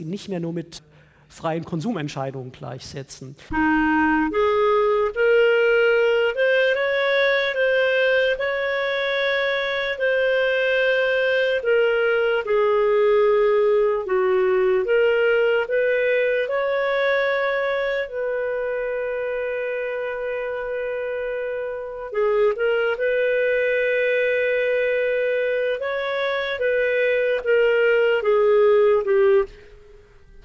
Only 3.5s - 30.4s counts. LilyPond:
\new Staff \with { instrumentName = "clarinet" } { \time 4/4 \tempo 4 = 74 dis'4 gis'4 ais'4. c''8 | cis''4 c''4 cis''2 | c''2 ais'4 gis'4~ | gis'4 fis'4 ais'4 b'4 |
cis''2 b'2~ | b'2. gis'8 ais'8 | b'2.~ b'8 cis''8~ | cis''8 b'4 ais'4 gis'4 g'8 | }